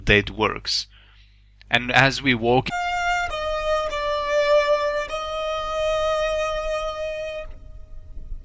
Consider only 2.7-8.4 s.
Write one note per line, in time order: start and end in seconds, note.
2.70 3.29 F5
3.29 3.88 D#5
3.90 5.07 D5
5.09 7.44 D#5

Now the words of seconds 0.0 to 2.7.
dead works. And as we walk